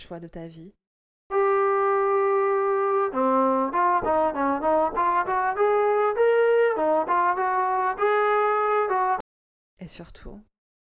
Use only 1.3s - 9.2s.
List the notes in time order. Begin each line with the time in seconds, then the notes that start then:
1.30 G4
3.12 C4
3.72 F4
4.04 D#4
4.34 C#4
4.61 D#4
4.95 F4
5.26 F#4
5.56 G#4
6.15 A#4
6.76 D#4
7.07 F4
7.36 F#4
7.98 G#4
8.88 F#4